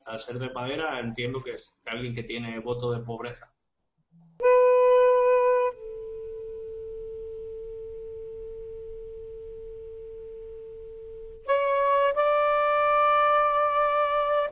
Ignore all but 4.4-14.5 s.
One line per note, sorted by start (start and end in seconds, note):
4.40 5.73 B4
5.73 11.46 A4
11.46 12.13 C#5
12.14 14.50 D5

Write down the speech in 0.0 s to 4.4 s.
Al ser de madera, entiendo que es alguien que tiene voto de pobreza.